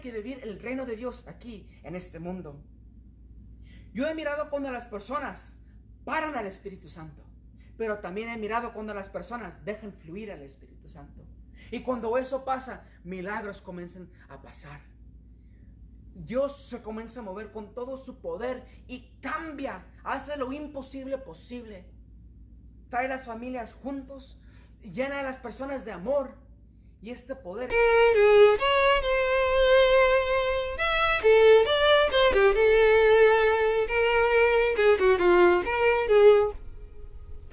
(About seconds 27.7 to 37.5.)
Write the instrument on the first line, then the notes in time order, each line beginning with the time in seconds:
violin
27.70 A#4
28.14 G#4
28.58 C#5
29.02 C5
30.77 E5
31.22 A4
31.65 D5
32.11 C5
32.33 G4
32.54 A4
33.87 A#4
34.76 G#4
34.99 F#4
35.18 F4
35.65 A#4
36.07 G#4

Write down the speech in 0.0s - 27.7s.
que vivir el reino de Dios aquí en este mundo. Yo he mirado cuando las personas paran al Espíritu Santo, pero también he mirado cuando las personas dejan fluir al Espíritu Santo. Y cuando eso pasa, milagros comienzan a pasar. Dios se comienza a mover con todo su poder y cambia, hace lo imposible posible. Trae las familias juntos, llena a las personas de amor y este poder